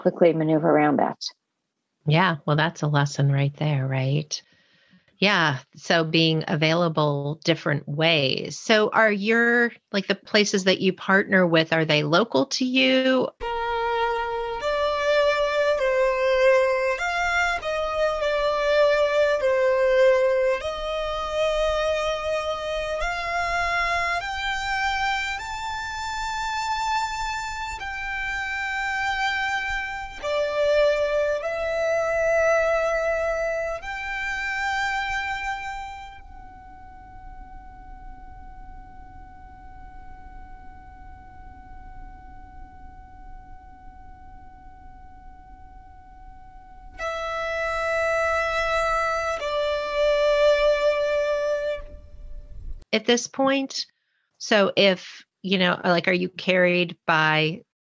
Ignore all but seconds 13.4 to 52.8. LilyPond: \new Staff \with { instrumentName = "violin" } { \time 4/4 \tempo 4 = 50 ais'4 d''4 c''4 f''8 dis''8 | d''4 c''4 dis''2 | f''4 g''4 a''2 | g''2 d''4 e''4~ |
e''4 g''2 fis''4~ | fis''1~ | fis''1 | e''2 d''2 | }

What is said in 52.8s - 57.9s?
at this point? So if, you know, like are you carried by